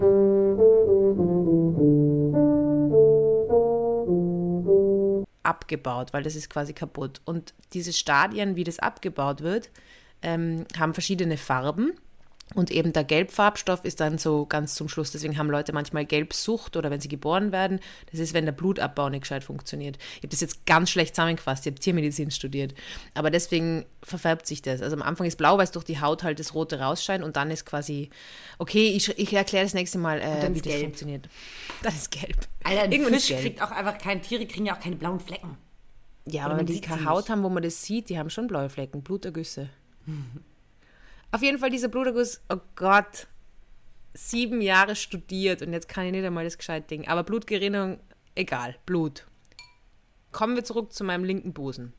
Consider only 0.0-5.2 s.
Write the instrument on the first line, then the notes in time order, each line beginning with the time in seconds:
tuba
0.00 G3
0.57 A3
0.86 G3
1.18 F3
1.44 E3
1.76 D3
2.32 D4
2.90 A3
3.49 A#3
4.06 F3
4.65 G3